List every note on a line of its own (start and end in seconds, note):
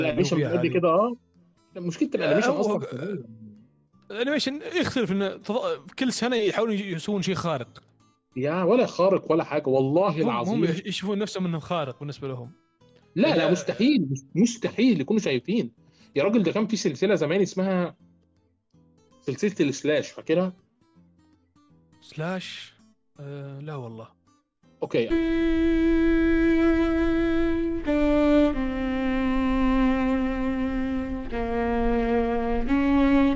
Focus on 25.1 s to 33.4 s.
25.10 27.83 E4
27.86 28.54 D4
28.54 31.29 C4
31.31 32.67 A#3
32.67 33.36 C#4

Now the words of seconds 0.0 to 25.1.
animation هذه. كده آه مشكلة ال animation هو- أصلا ال animation يختلف إنه كل سنة يحاولون يسوون شيء خارق يا ولا خارق ولا حاجة والله هم, هم العظيم يشوفون نفسهم إنهم خارق بالنسبة لهم لا لا. مستحيل مستحيل يكونوا شايفين يا راجل ده كان في سلسلة زمان اسمها سلسلة ال slash فاكرها؟ slash آه لا والله okay